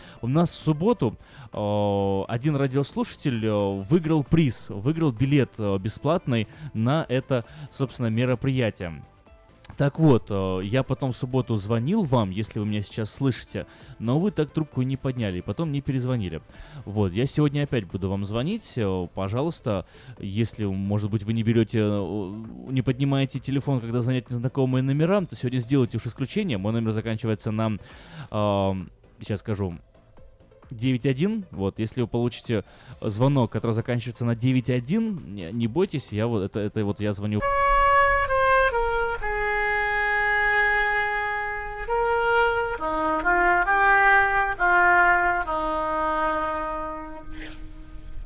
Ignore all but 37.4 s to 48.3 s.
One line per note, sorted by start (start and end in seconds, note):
37.40 38.28 C#5
38.28 38.71 C5
38.71 39.16 A#4
39.21 41.87 G#4
41.87 42.77 A#4
42.79 43.22 D#4
43.22 43.65 F4
43.65 44.55 G4
44.58 45.44 F4
45.44 47.23 D#4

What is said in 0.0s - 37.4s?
У нас в субботу э, один радиослушатель э, выиграл приз, выиграл билет э, бесплатный на это, собственно, мероприятие. Так вот, э, я потом в субботу звонил вам, если вы меня сейчас слышите, но вы так трубку не подняли, потом не перезвонили. Вот, я сегодня опять буду вам звонить. Э, пожалуйста, если, может быть, вы не берете, э, не поднимаете телефон, когда звонят незнакомые номера, то сегодня сделайте уж исключение. Мой номер заканчивается на... Э, сейчас скажу. 9.1, вот, если вы получите звонок, который заканчивается на 9.1, не, не бойтесь, я вот, это, это вот я звоню